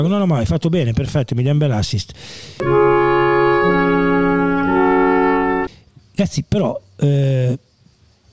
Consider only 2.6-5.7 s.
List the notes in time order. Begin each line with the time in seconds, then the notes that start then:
2.60 C#3 F4 G#4 C#5
3.61 F3 C#4
4.65 F#3 F#4 A4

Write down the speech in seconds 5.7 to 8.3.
Ragazzi, però, eh,